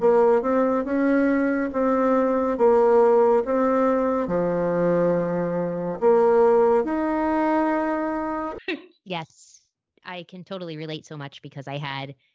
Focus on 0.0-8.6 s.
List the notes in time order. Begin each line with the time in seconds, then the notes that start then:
0.00 A#3
0.41 C4
0.84 C#4
1.72 C4
2.57 A#3
3.45 C4
4.27 F3
6.00 A#3
6.84 D#4